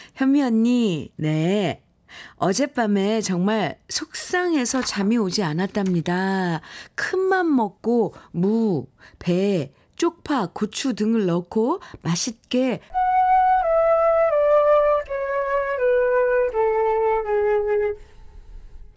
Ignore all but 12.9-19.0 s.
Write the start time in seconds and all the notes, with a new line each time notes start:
12.90 F#5
13.62 E5
14.30 D5
15.08 C#5
15.78 B4
16.52 A4
17.23 G#4